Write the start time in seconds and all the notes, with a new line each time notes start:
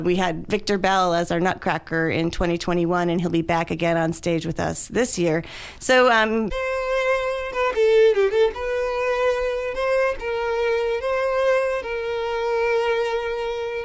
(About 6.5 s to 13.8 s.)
6.50 C5
7.52 B4
7.74 A4
8.14 G4
8.30 A4
8.54 B4
9.74 C5
10.19 A#4
11.00 C5
11.82 A#4